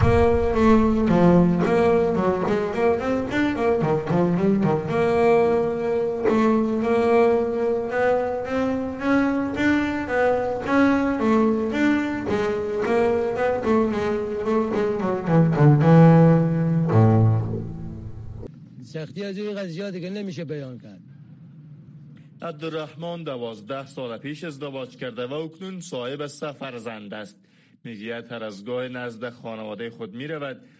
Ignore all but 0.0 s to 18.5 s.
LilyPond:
\new Staff \with { instrumentName = "double bass" } { \time 4/4 \tempo 4 = 110 ais4 a4 f4 ais4 | fis8 gis8 ais8 c'8 d'8 ais8 dis8 f8 | g8 dis8 ais2~ ais8 a8~ | a8 ais2 b4 c'8~ |
c'8 cis'4 d'4 b4 cis'8~ | cis'8 a4 d'4 gis4 ais8~ | ais8 b8 a8 gis4 a8 gis8 fis8 | e8 d8 e2 a,4 | }